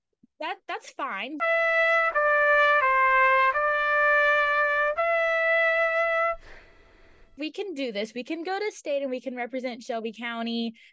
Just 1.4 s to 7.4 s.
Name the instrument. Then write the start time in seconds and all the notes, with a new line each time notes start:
trumpet
1.40 E5
2.14 D5
2.81 C5
3.53 D5
4.96 E5